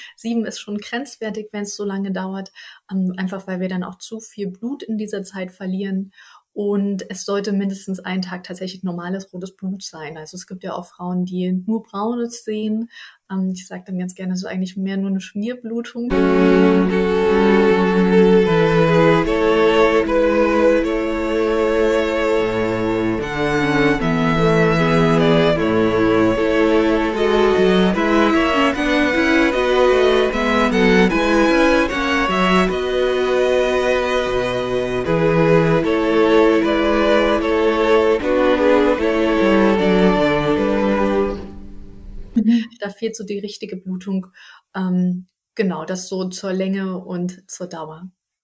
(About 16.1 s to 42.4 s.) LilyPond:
<<
  \new Staff \with { instrumentName = "violin" } { \time 4/4 \tempo 4 = 76 fis'4 a'2 b'4 | cis''4 b'4 cis''2~ | cis''4 fis''4 e''4. d''8 | cis''2 dis''4 e''4 |
fis''4 dis''4 e''8 fis''8 gis''4 | fis''8 e''8 dis''2. | b'4 cis''4 d''4 cis''4 | b'4 cis''4 d''4 b'4 | }
  \new Staff \with { instrumentName = "violin" } { \time 4/4 cis'4 fis'4. a'4 gis'8 | a'4 b'4 a'2~ | a'2. gis'4 | e'4 a'2 b'8 cis''8 |
b'2~ b'8 a'8 b'4 | cis''4 b'2. | gis'4 a'4 b'4 a'4 | fis'8 gis'8 a'2~ a'8 g'8 | }
  \new Staff \with { instrumentName = "viola" } { \time 4/4 a4 cis'2 e'4~ | e'1~ | e'4 d'8 cis'8 b8 a8 b4 | a4 e'4 fis'4 e'8. cis'16 |
d'8 e'8 fis'4 b4 e'4 | cis'8 fis'2.~ fis'8 | e'1 | d'4 e'4 d'2 | }
  \new Staff \with { instrumentName = "cello" } { \time 4/4 fis4. g8 fis4 e4 | a4 gis4 a2 | a,4 d4 e2 | a,4 a4 gis8 fis8 gis8 ais8 |
b8 cis'8 b8 a8 gis8 fis8 gis8 cis'8 | ais8 fis8 b2 b,4 | e4 a4 gis4 a4 | b4 a8 g8 fis8 d8 g4 | }
>>